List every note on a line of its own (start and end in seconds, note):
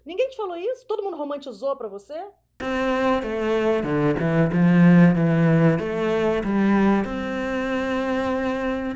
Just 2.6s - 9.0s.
2.60 3.22 C4
3.22 3.83 A3
3.83 4.15 D3
4.19 4.51 E3
4.52 5.15 F3
5.15 5.79 E3
5.79 6.43 A3
6.44 7.04 G3
7.04 8.96 C4